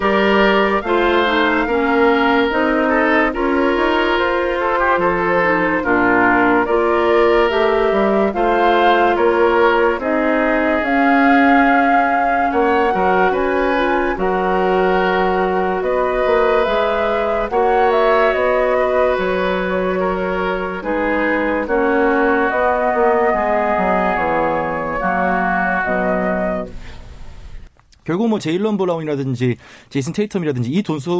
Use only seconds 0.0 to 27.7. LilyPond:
<<
  \new Staff \with { instrumentName = "flute" } { \time 4/4 \tempo 4 = 72 d''4 f''2 dis''4 | cis''4 c''2 ais'4 | d''4 e''4 f''4 cis''4 | dis''4 f''2 fis''4 |
gis''4 fis''2 dis''4 | e''4 fis''8 e''8 dis''4 cis''4~ | cis''4 b'4 cis''4 dis''4~ | dis''4 cis''2 dis''4 | }
  \new Staff \with { instrumentName = "oboe" } { \time 4/4 ais'4 c''4 ais'4. a'8 | ais'4. a'16 g'16 a'4 f'4 | ais'2 c''4 ais'4 | gis'2. cis''8 ais'8 |
b'4 ais'2 b'4~ | b'4 cis''4. b'4. | ais'4 gis'4 fis'2 | gis'2 fis'2 | }
  \new Staff \with { instrumentName = "clarinet" } { \time 4/4 g'4 f'8 dis'8 cis'4 dis'4 | f'2~ f'8 dis'8 d'4 | f'4 g'4 f'2 | dis'4 cis'2~ cis'8 fis'8~ |
fis'8 f'8 fis'2. | gis'4 fis'2.~ | fis'4 dis'4 cis'4 b4~ | b2 ais4 fis4 | }
  \new Staff \with { instrumentName = "bassoon" } { \time 4/4 g4 a4 ais4 c'4 | cis'8 dis'8 f'4 f4 ais,4 | ais4 a8 g8 a4 ais4 | c'4 cis'2 ais8 fis8 |
cis'4 fis2 b8 ais8 | gis4 ais4 b4 fis4~ | fis4 gis4 ais4 b8 ais8 | gis8 fis8 e4 fis4 b,4 | }
>>